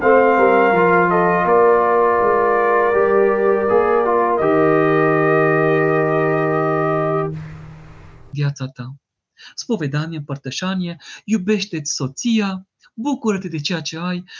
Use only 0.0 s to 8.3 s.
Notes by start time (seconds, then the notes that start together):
0.00 A3 C4 C5 F5
0.37 G3 A#4
0.71 F3 F4
1.09 A4 D#5
1.44 A#3 A#4 D5
2.21 G#3
2.93 G3 G4
3.68 A#3 G#4
4.04 F4
4.36 D#3 G4 D#5